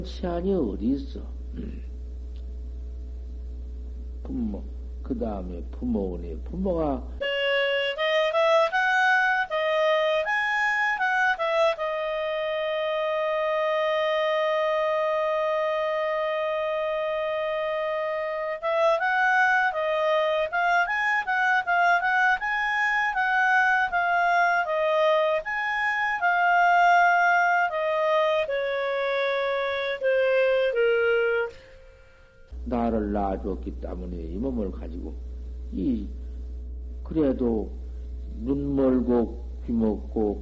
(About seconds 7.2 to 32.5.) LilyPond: \new Staff \with { instrumentName = "clarinet" } { \time 4/4 \tempo 4 = 79 cis''4 dis''8 e''8 fis''4 dis''4 | gis''4 fis''8 e''8 dis''2~ | dis''1~ | dis''2. e''8 fis''8~ |
fis''8 dis''4 f''8 gis''8 fis''8 f''8 fis''8 | gis''4 fis''4 f''4 dis''4 | gis''4 f''2 dis''4 | cis''2 c''4 ais'4 | }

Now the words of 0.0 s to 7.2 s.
치안이 어디 있어? 부모, 그 다음에 부모니 부모가